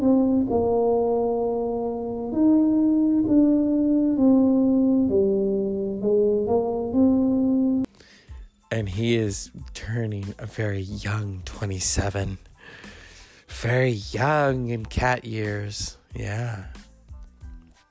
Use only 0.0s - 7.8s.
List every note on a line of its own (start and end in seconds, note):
0.00 0.46 C4
0.50 2.32 A#3
2.32 3.24 D#4
3.27 4.17 D4
4.17 5.09 C4
5.09 6.01 G3
6.01 6.47 G#3
6.47 6.92 A#3
6.92 7.85 C4